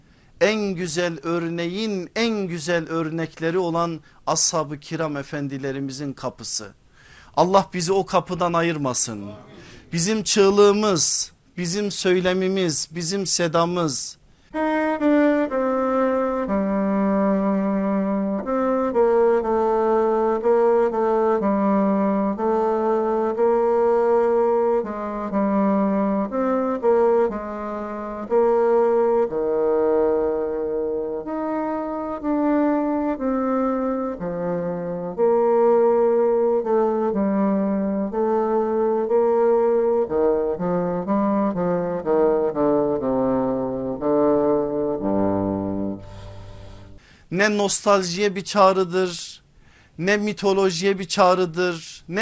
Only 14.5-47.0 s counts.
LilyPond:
\new Staff \with { instrumentName = "bassoon" } { \time 4/4 \tempo 4 = 61 dis'8 d'8 c'4 g2 | c'8 ais8 a4 ais8 a8 g4 | a4 ais4. gis8 g4 | c'8 ais8 gis4 ais4 dis4~ |
dis4 dis'4 d'4 c'4 | f4 ais4. a8 g4 | a4 ais4 dis8 f8 g8 f8 | dis8 d8 c4 d4 g,4 | }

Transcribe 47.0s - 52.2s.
ne nostaljiye bir çağrıdır, ne mitolojiye bir çağrıdır, ne